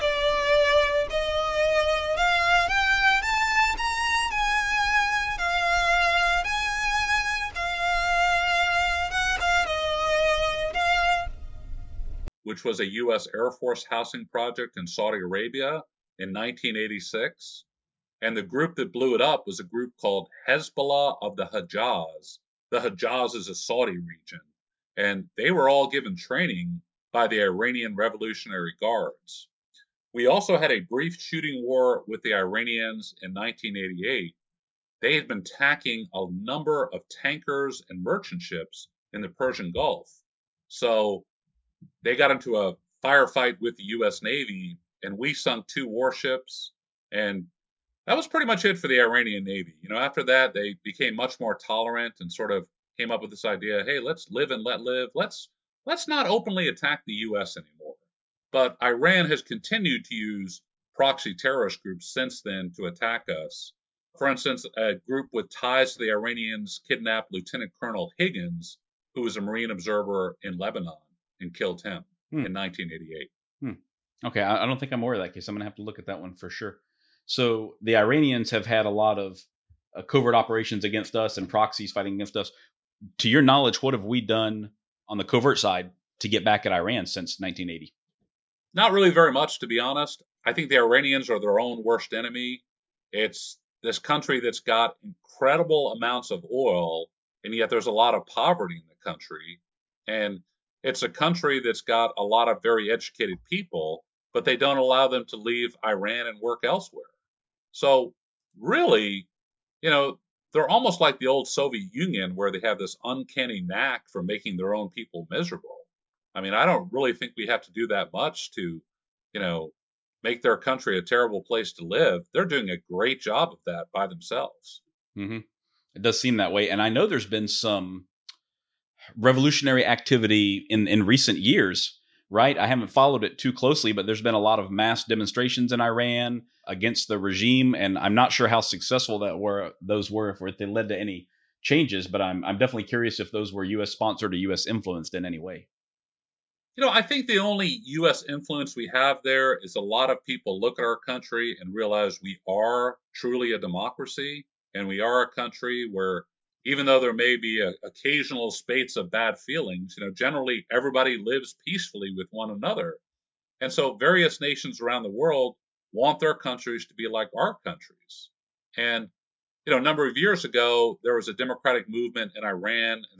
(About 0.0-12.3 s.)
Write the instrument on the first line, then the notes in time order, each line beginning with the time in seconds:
violin
0.00 D5
1.10 D#5
2.16 F5
2.68 G5
3.21 A5
3.77 A#5
4.31 G#5
5.38 F5
6.43 G#5
7.55 F5
9.10 F#5
9.40 F5
9.66 D#5
10.73 F5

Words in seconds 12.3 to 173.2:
which was a U.S. Air Force housing project in Saudi Arabia in 1986. And the group that blew it up was a group called Hezbollah of the Hejaz. The Hejaz is a Saudi region. And they were all given training by the Iranian Revolutionary Guards. We also had a brief shooting war with the Iranians in 1988. They had been attacking a number of tankers and merchant ships in the Persian Gulf. So they got into a firefight with the U.S. Navy, and we sunk two warships, and that was pretty much it for the Iranian Navy. You know, after that, they became much more tolerant and sort of came up with this idea: hey, let's live and let live. Let's let's not openly attack the U.S. anymore. But Iran has continued to use proxy terrorist groups since then to attack us. For instance, a group with ties to the Iranians kidnapped Lieutenant Colonel Higgins, who was a Marine observer in Lebanon and killed him hmm. in 1988. Hmm. Okay, I, I don't think I'm aware of that case. I'm going to have to look at that one for sure. So the Iranians have had a lot of uh, covert operations against us and proxies fighting against us. To your knowledge, what have we done on the covert side to get back at Iran since 1980? Not really very much, to be honest. I think the Iranians are their own worst enemy. It's this country that's got incredible amounts of oil, and yet there's a lot of poverty in the country. And it's a country that's got a lot of very educated people, but they don't allow them to leave Iran and work elsewhere. So, really, you know, they're almost like the old Soviet Union where they have this uncanny knack for making their own people miserable. I mean, I don't really think we have to do that much to, you know, make their country a terrible place to live. They're doing a great job of that by themselves. Mm-hmm. It does seem that way, and I know there's been some revolutionary activity in in recent years. Right, I haven't followed it too closely, but there's been a lot of mass demonstrations in Iran against the regime, and I'm not sure how successful that were those were if they led to any changes. But I'm I'm definitely curious if those were U.S. sponsored or U.S. influenced in any way. You know, I think the only U.S. influence we have there is a lot of people look at our country and realize we are truly a democracy and we are a country where even though there may be a, occasional spates of bad feelings, you know, generally everybody lives peacefully with one another. And so various nations around the world want their countries to be like our countries. And you know, a number of years ago, there was a democratic movement in Iran, and